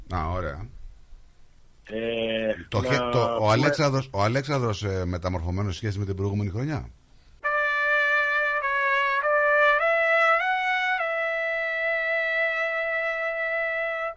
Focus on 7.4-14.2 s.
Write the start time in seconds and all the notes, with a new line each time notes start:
7.43 D5
8.61 C#5
9.22 D5
9.79 E5
10.39 F#5
10.99 E5